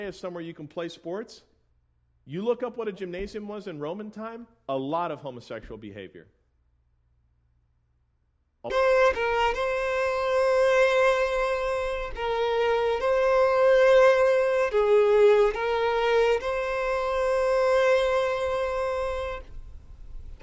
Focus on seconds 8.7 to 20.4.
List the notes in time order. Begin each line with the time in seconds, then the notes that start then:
8.70 C5
9.14 A#4
9.54 C5
12.15 A#4
13.00 C5
14.71 G#4
15.54 A#4
16.40 C5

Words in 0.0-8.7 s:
as somewhere you can play sports. You look up what a gymnasium was in Roman time, a lot of homosexual behavior. A